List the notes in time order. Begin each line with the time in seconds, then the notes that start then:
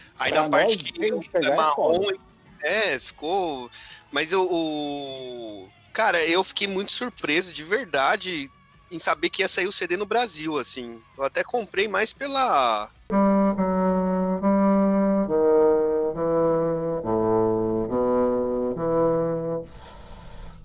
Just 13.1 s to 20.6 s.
13.10 G3
13.57 F#3
14.40 G3
15.27 D#3
16.14 E3
17.02 A2
17.87 B2
18.75 E3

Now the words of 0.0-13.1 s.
Aí Pra na parte nós, que é é marrom, é, ficou. Mas eu. o- Cara, eu fiquei muito surpreso, de verdade, em saber que ia sair o CD no Brasil, assim. Eu até comprei mais pela.